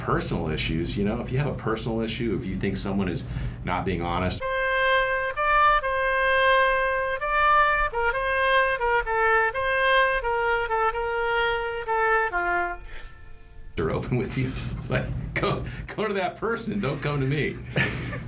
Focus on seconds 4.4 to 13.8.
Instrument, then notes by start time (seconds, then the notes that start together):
oboe
4.40 C5
5.36 D5
5.82 C5
7.20 D5
7.92 A#4
8.12 C5
8.79 A#4
9.06 A4
9.53 C5
10.22 A#4
10.69 A4
10.93 A#4
11.86 A4
12.31 F4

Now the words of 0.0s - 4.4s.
personal issues, you know, if you have a personal issue, if you think someone is not being honest